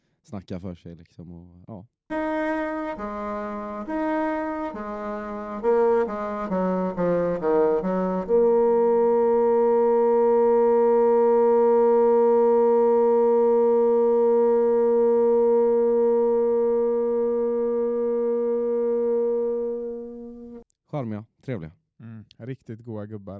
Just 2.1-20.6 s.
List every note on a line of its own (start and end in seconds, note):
2.10 2.96 D#4
2.97 3.85 G#3
3.86 4.73 D#4
4.73 5.61 G#3
5.62 6.06 A#3
6.06 6.49 G#3
6.49 6.93 F#3
6.96 7.40 F3
7.40 7.82 D#3
7.82 8.26 F#3
8.26 20.62 A#3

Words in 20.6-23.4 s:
charmiga, trevliga. Mm, riktigt goa gubbar.